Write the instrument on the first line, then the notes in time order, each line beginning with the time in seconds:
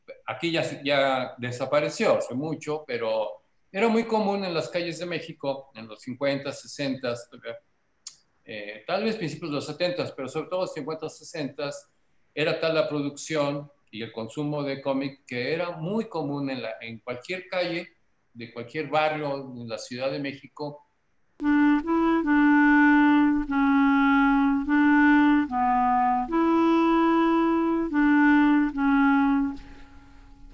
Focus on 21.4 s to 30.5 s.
clarinet
21.40 D4
21.83 E4
22.23 D4
23.47 C#4
24.65 D4
25.47 B3
26.28 E4
27.90 D4
28.72 C#4